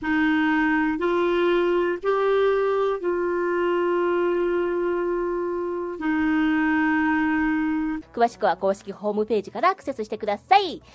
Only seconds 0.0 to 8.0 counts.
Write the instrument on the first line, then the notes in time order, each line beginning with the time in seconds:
clarinet
0.01 D#4
0.98 F4
2.03 G4
3.00 F4
5.99 D#4